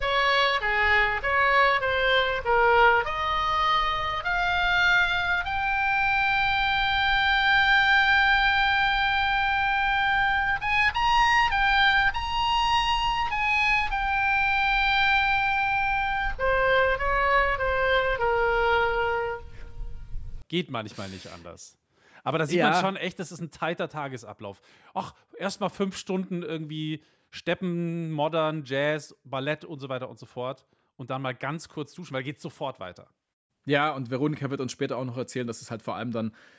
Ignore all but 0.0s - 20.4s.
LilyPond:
\new Staff \with { instrumentName = "oboe" } { \time 4/4 \tempo 4 = 99 cis''4 gis'4 cis''4 c''4 | ais'4 dis''2 f''4~ | f''4 g''2.~ | g''1~ |
g''4. gis''8 ais''4 g''4 | ais''2 gis''4 g''4~ | g''2. c''4 | cis''4 c''4 ais'2 | }